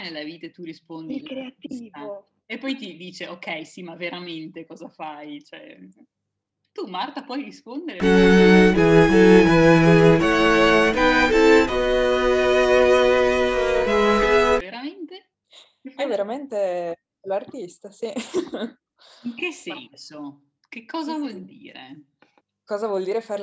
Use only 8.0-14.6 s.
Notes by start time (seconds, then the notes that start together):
8.00 F#3 C#4 A4 F#5
8.38 D#4
8.73 E3 E4 G#4 G#5
9.09 F#3 A4
9.46 E3 B4
9.84 G#4
10.19 A3 C#5 F#5
10.93 B3 D#4 B4 G5
11.28 C4 E4 A4 A5
11.67 B3 F#4 B4 D#5
13.52 A#3
13.85 G#3 G#4 E5
14.23 B3